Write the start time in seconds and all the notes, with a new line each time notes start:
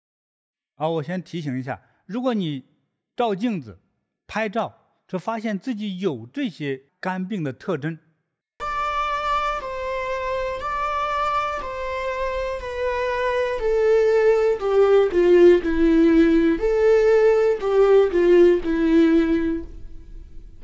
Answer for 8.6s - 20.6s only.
8.60 D5
9.61 C5
10.60 D5
11.61 C5
12.60 B4
13.59 A4
14.59 G4
15.11 F4
15.62 E4
16.59 A4
17.60 G4
18.10 F4
18.63 E4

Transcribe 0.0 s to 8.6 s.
啊，我先提醒一下，如果你照镜子、拍照，就发现自己有这些肝病的特征，